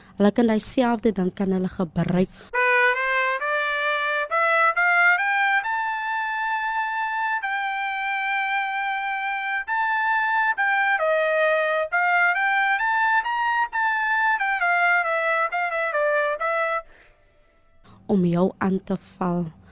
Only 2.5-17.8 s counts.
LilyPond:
\new Staff \with { instrumentName = "trumpet" } { \time 4/4 \tempo 4 = 134 b'4 c''4 d''2 | e''4 f''4 g''4 a''4~ | a''2. g''4~ | g''1 |
a''2 g''4 dis''4~ | dis''4 f''4 g''4 a''4 | ais''4 a''4. g''8 f''4 | e''4 f''8 e''8 d''4 e''4 | }